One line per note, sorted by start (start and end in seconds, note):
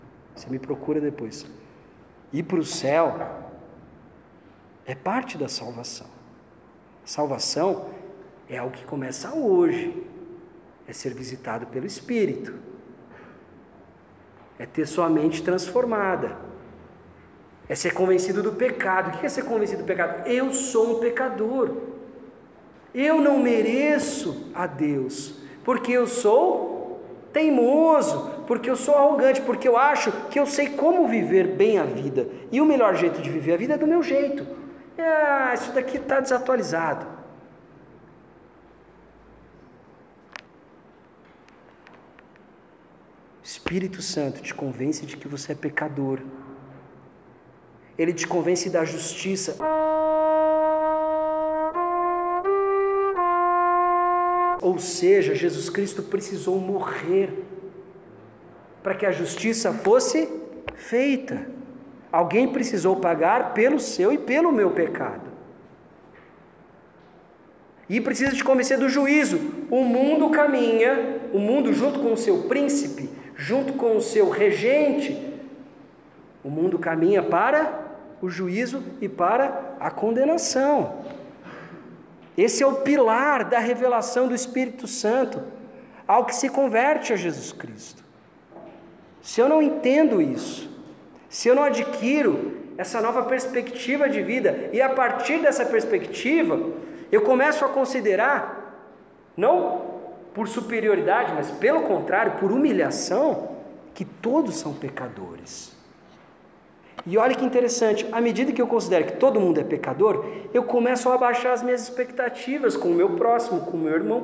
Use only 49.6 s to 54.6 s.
49.60 51.73 D#4
51.73 52.43 F4
52.43 53.15 G4
53.15 54.58 F4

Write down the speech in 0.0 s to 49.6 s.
Você me procura depois. Ir para o céu é parte da salvação. Salvação é algo que começa hoje. É ser visitado pelo Espírito. É ter sua mente transformada. É ser convencido do pecado. O que é ser convencido do pecado? Eu sou um pecador. Eu não mereço a Deus, porque eu sou teimoso, porque eu sou arrogante, porque eu acho que eu sei como viver bem a vida. E o melhor jeito de viver a vida é do meu jeito. Ah, isso daqui está desatualizado. Espírito Santo te convence de que você é pecador. Ele te convence da justiça,